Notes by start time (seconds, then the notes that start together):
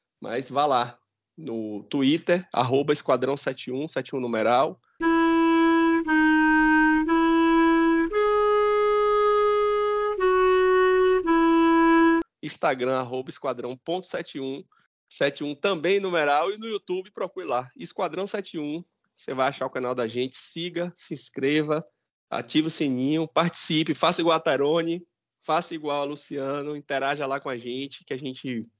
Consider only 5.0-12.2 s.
5.00 E4
6.04 D#4
7.05 E4
8.10 G#4
10.17 F#4
11.23 E4